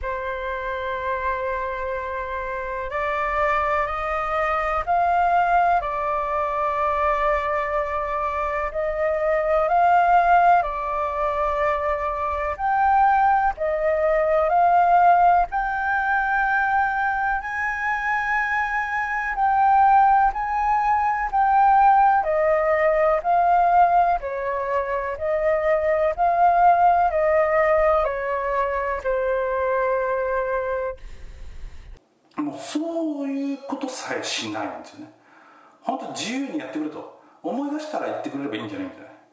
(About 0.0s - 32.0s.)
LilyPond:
\new Staff \with { instrumentName = "flute" } { \time 4/4 \tempo 4 = 62 c''2. d''4 | dis''4 f''4 d''2~ | d''4 dis''4 f''4 d''4~ | d''4 g''4 dis''4 f''4 |
g''2 gis''2 | g''4 gis''4 g''4 dis''4 | f''4 cis''4 dis''4 f''4 | dis''4 cis''4 c''2 | }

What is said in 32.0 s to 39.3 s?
もうそういうことさえしないんですよね。本当自由にやってくれと。思い出したら言ってくれればいいんじゃないみたいな。